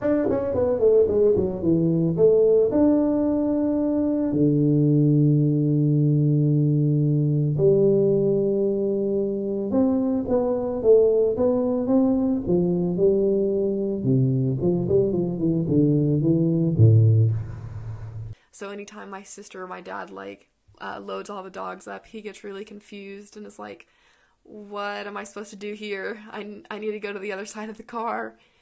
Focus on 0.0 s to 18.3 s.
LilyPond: \new Staff \with { instrumentName = "tuba" } { \time 4/4 \tempo 4 = 111 d'8 cis'8 b8 a8 gis8 fis8 e4 | a4 d'2. | d1~ | d2 g2~ |
g2 c'4 b4 | a4 b4 c'4 f4 | g2 c4 f8 g8 | f8 e8 d4 e4 a,4 | }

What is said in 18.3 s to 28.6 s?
So anytime my sister or my dad like uh, loads all the dogs up, he gets really confused and is like, "What am I supposed to do here? I I need to go to the other side of the car."